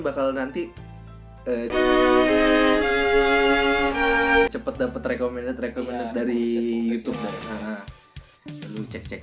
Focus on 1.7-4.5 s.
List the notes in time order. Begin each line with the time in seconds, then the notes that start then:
1.70 B3 D#4 F#4 D#5
2.26 C4 G#4
2.79 C#4 F5
3.90 A#3 A#4 G5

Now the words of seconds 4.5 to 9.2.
cepet dapet recommended recommended Iya, dari YouTube semua. dari. Nah, cek-cek